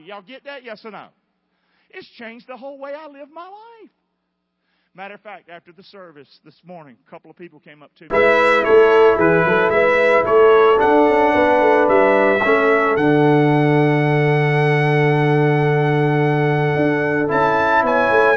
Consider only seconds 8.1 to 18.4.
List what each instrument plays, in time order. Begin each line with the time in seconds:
8.10 tuba G#3, trombone E4, horn B4, trumpet E5
8.63 tuba A3, horn A4, trumpet C#5
9.16 tuba E3, horn G#4, trumpet B4
9.45 tuba F#3, horn A4
9.68 tuba G#3, horn B4, trumpet E5
10.25 tuba A3, horn A4, trumpet C#5
10.76 trombone D4, tuba D4, trumpet F#5
11.07 tuba C#4
11.33 tuba B3, horn B4
11.60 tuba A3
11.88 tuba G3, trumpet E5
12.42 tuba A3, trombone C#4, horn A4
12.96 tuba D3, trombone D4, trumpet F#5
16.76 tuba D4
17.28 tuba C#4, trombone E4, trumpet A5
17.83 tuba B3, horn C#5, trumpet G#5
18.10 tuba A3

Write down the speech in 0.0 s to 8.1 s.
Y'all get that? Yes or no? It's changed the whole way I live my life. Matter of fact, after the service this morning, a couple of people came up to